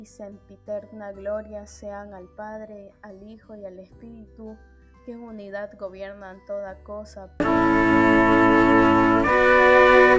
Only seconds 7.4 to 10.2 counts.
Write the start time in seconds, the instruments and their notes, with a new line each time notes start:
7.40 cello A2 C#4, saxophone E4, trumpet A4
9.23 cello B3, saxophone B4, trumpet D5
9.29 cello F#4